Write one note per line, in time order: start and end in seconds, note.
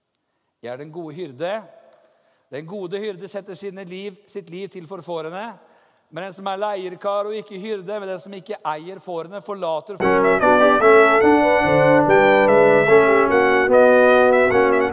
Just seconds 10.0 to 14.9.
10.00 10.40 F#3
10.00 10.41 C#4
10.00 10.41 A#4
10.00 10.21 F#5
10.23 10.40 E5
10.40 10.79 B3
10.40 10.59 D4
10.40 10.60 F#4
10.40 10.80 D5
10.59 10.80 D4
10.59 10.80 G4
10.79 11.20 A3
10.79 11.22 C#4
10.79 11.42 A4
10.79 11.21 E5
11.21 12.86 D4
11.21 11.64 D4
11.21 12.03 F#5
11.42 11.62 B4
11.64 12.05 D3
11.64 12.05 C5
12.05 12.46 G3
12.05 12.87 B4
12.05 12.47 G5
12.46 12.87 G#3
12.46 13.29 E5
12.87 13.28 A3
12.87 13.67 C#4
12.87 13.07 A4
13.07 13.27 G4
13.27 13.67 A#3
13.27 14.92 F#4
13.27 13.71 F#5
13.67 14.49 B3
13.67 14.32 D#5
14.32 14.51 E5
14.51 14.92 A#3
14.51 14.92 C#4
14.51 14.71 F#5
14.72 14.80 E5
14.80 14.90 F#5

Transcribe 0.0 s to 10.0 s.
Jeg er den gode hyrde. Den gode hyrde setter liv, sitt liv til for fårene. Men den som er leierkar og ikke hyrde, men den som ikke eier fårene, forlater